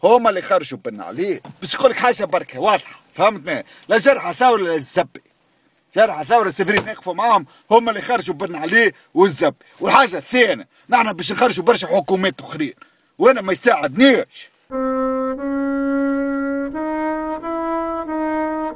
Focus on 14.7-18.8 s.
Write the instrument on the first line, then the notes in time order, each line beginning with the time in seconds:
bassoon
14.70 C4
15.36 C#4
16.72 D#4
17.41 E4
18.06 D#4